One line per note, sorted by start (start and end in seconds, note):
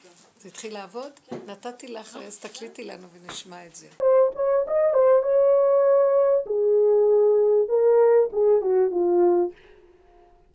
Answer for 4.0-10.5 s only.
4.00 4.31 C5
4.35 4.65 C#5
4.67 4.93 D#5
4.93 5.22 C5
5.22 6.44 C#5
6.46 7.68 G#4
7.68 8.29 A#4
8.32 8.61 G#4
8.61 8.90 F#4
8.90 9.52 F4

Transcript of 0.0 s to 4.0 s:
זה התחיל לעבוד? נתתי לך, אז תקליטי לנו ונשמע את זה.